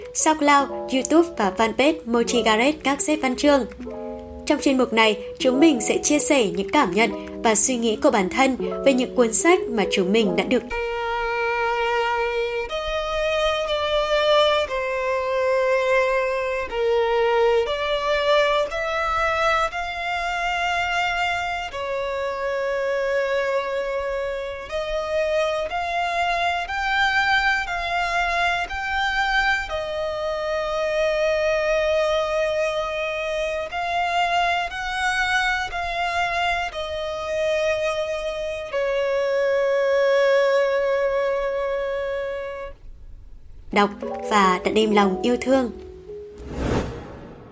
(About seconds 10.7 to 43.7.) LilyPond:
\new Staff \with { instrumentName = "violin" } { \time 4/4 \tempo 4 = 60 ais'2 dis''4 d''4 | c''2 ais'4 d''4 | e''4 f''2 cis''4~ | cis''2 dis''4 f''4 |
g''4 f''4 g''4 dis''4~ | dis''2. f''4 | fis''4 f''4 dis''2 | cis''1 | }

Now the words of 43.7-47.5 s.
đọc và đã đem lòng yêu thương.